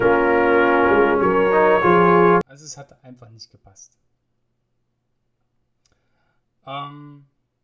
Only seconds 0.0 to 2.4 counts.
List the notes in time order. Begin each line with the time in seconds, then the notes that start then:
0.00 A#3 C#4 F4 A#4
0.90 G#3
1.20 F#3 A#4 C#5
1.51 D#4
1.81 F3 F4 G#4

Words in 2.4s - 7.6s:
Also es hat einfach nicht gepasst. Ähm,